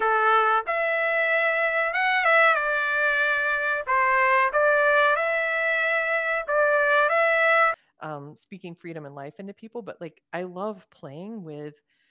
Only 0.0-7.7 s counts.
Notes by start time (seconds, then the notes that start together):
0.00 A4
0.66 E5
1.93 F#5
2.24 E5
2.55 D5
3.87 C5
4.52 D5
5.16 E5
6.47 D5
7.09 E5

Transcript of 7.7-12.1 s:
um, speaking freedom and life into people. But like, I love playing with,